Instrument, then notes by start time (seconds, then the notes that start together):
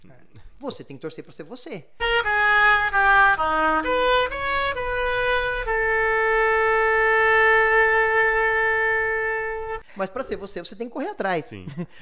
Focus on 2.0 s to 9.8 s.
oboe
2.00 A#4
2.24 G#4
2.92 G4
3.37 D#4
3.83 B4
4.30 C#5
4.75 B4
5.66 A4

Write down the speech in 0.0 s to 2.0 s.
É. Você tem que torcer para ser você.